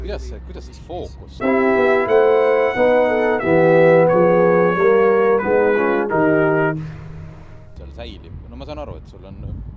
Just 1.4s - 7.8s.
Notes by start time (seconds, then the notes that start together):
1.40 C4 E4 G4 E5
1.76 B3
2.07 A3 C5 F#5
2.76 B3 D#4 B4
3.07 A4
3.39 E3 B3 G4 E5
4.08 F3 G#4 C#5
4.74 G3 A#3 A#4
5.38 B3 B4
5.44 G#3 D#4
5.75 C#4 F4
6.09 D#3 D#4 G4 A#4